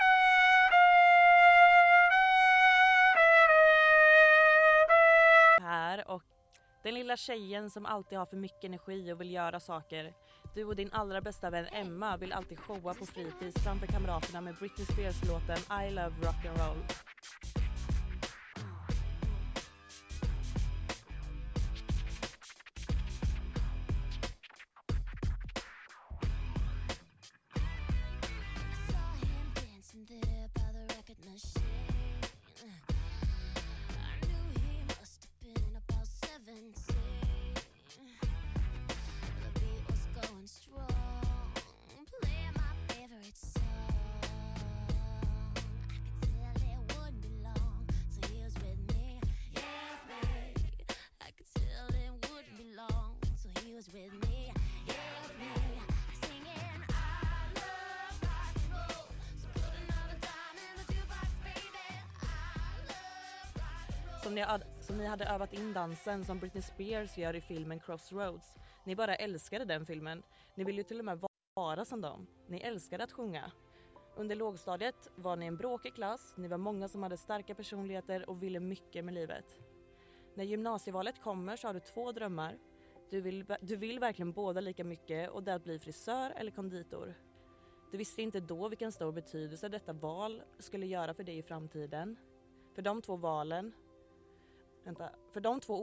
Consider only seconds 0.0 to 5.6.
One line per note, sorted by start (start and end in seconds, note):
0.00 0.70 F#5
0.71 2.10 F5
2.10 3.15 F#5
3.16 3.47 E5
3.47 4.87 D#5
4.88 5.58 E5